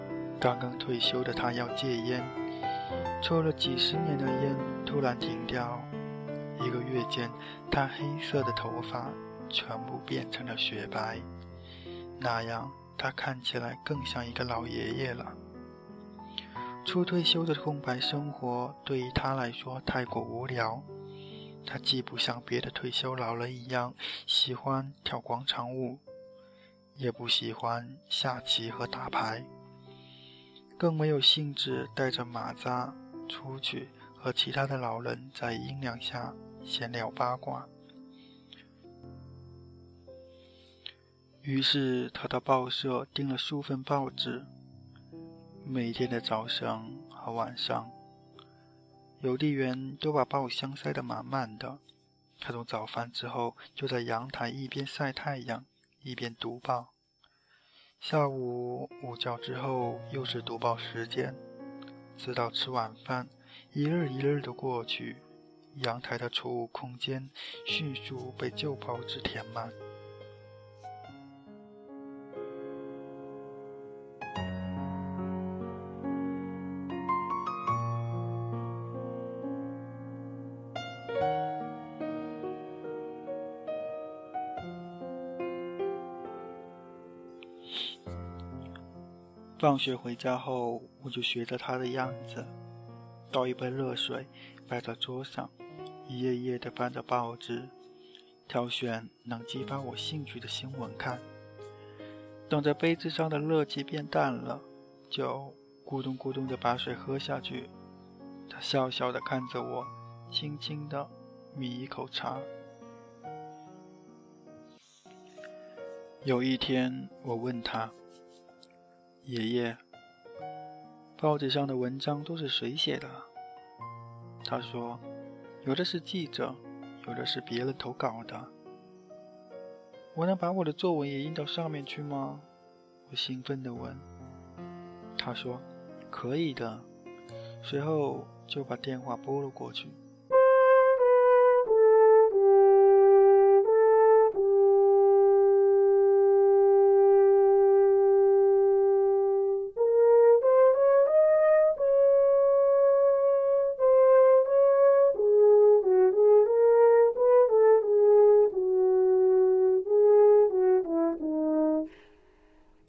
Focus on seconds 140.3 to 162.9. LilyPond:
\new Staff \with { instrumentName = "horn" } { \time 4/4 \tempo 4 = 89 c''4 b'4 a'4 g'4~ | g'4 a'4 g'2~ | g'1~ | g'2 ais'4 c''8 cis''8 |
dis''4 cis''2. | c''4 cis''4 gis'4 fis'8 gis'8 | ais'4 b'8 a'8 gis'4 fis'4~ | fis'4 gis'4 fis'8 e'8 dis'4 | }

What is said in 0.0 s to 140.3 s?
刚刚退休的他要戒烟，抽了几十年的烟突然停掉，一个月间，他黑色的头发全部变成了雪白，那样他看起来更像一个老爷爷了。初退休的空白生活对于他来说太过无聊。他既不像别的退休老人一样喜欢跳广场舞，也不喜欢下棋和打牌，更没有兴致带着马扎出去和其他的老人在阴凉下闲聊八卦。于是他到报社订了数份报纸，每天的早上和晚上。邮递员都把报箱塞得满满的。他从早饭之后就在阳台一边晒太阳，一边读报。下午午觉之后又是读报时间，直到吃晚饭，一日一日的过去，阳台的储物空间迅速被旧报纸填满。放学回家后，我就学着他的样子，倒一杯热水，摆在桌上，一页页地翻着报纸，挑选能激发我兴趣的新闻看。等着杯子上的热气变淡了，就咕咚咕咚地把水喝下去。他笑笑地看着我，轻轻地抿一口茶。有一天，我问他：“爷爷，报纸上的文章都是谁写的？”他说：“有的是记者，有的是别人投稿的。”我能把我的作文也印到上面去吗？我兴奋地问。他说：“可以的。”随后就把电话拨了过去，